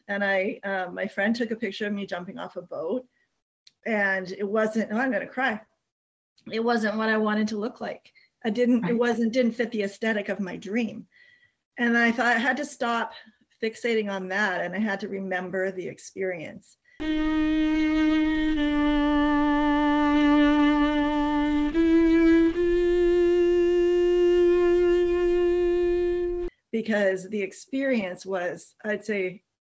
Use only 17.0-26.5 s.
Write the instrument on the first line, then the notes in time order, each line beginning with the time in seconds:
viola
17.00 D#4
18.56 D4
21.74 E4
22.54 F4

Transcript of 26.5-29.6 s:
because the experience was, I'd say,